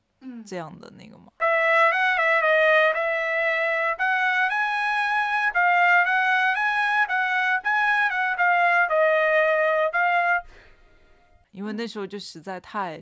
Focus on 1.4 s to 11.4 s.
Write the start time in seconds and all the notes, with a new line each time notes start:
1.40 E5
1.92 F#5
2.18 E5
2.41 D#5
2.94 E5
3.98 F#5
4.49 G#5
5.54 F5
6.05 F#5
6.55 G#5
7.08 F#5
7.63 G#5
8.10 F#5
8.37 F5
8.89 D#5
9.92 F5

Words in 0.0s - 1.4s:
嗯，这样的那个嘛？